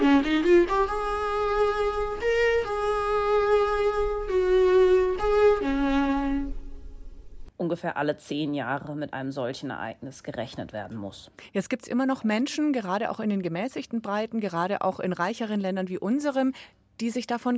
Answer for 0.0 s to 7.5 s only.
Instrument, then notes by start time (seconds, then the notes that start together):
viola
0.00 C#4
0.24 D#4
0.43 F4
0.69 G4
0.87 G#4
2.21 A#4
2.64 G#4
4.28 F#4
5.18 G#4
5.61 C#4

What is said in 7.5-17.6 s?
ungefähr alle zehn Jahre mit einem solchen Ereignis gerechnet werden muss. Jetzt gibt es immer noch Menschen, gerade auch in den gemäßigten Breiten, gerade auch in reicheren Ländern wie unserem, die sich davon